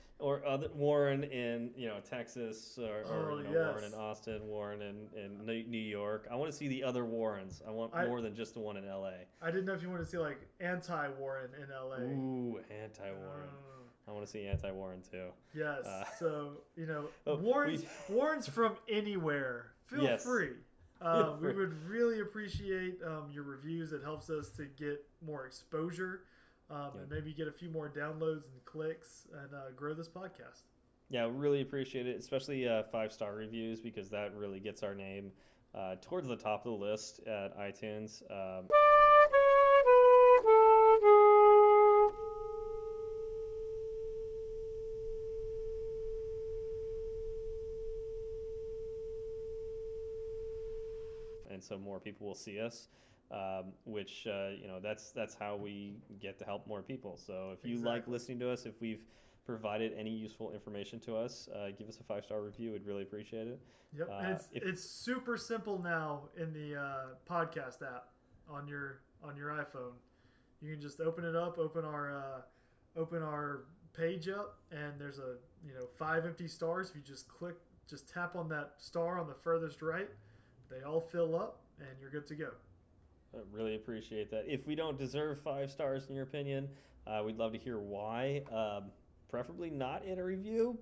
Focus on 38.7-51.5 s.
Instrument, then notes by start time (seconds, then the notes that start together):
saxophone
38.70 D5
39.30 C#5
39.83 B4
40.43 A4
40.98 G#4
42.10 A4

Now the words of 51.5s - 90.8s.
and so more people will see us. Um, which uh, you know that's that's how we get to help more people. So if you like listening to us, if we've provided any useful information to us, uh, give us a five star review. We'd really appreciate it. Yep, Uh, it's if- it's super simple now in the uh, podcast app on your on your iPhone. You can just open it up, open our uh, open our page up, and there's a you know five empty stars. If you just click just tap on that star on the furthest right. They all fill up, and you're good to go. I really appreciate that. If we don't deserve five stars, in your opinion, uh, we'd love to hear why. Um, preferably not in a review,